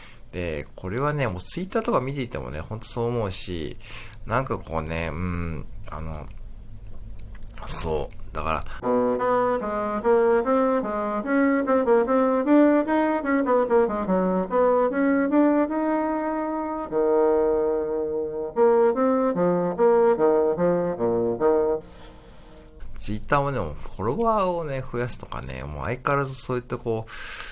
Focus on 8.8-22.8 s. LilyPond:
\new Staff \with { instrumentName = "bassoon" } { \time 4/4 \tempo 4 = 148 b,4 b4 gis4 ais4 | c'4 gis4 cis'4 c'8 ais8 | c'4 d'4 dis'4 cis'8 b8 | ais8 gis8 fis4 b4 cis'4 |
d'4 dis'2. | dis1 | ais4 c'4 f4 ais4 | dis4 f4 ais,4 dis4 | }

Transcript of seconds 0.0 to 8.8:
で、これはね、もうツイッターとか見ていてもね、ほんとそう思うし、なんかこうね、うん、あの、そう。だから、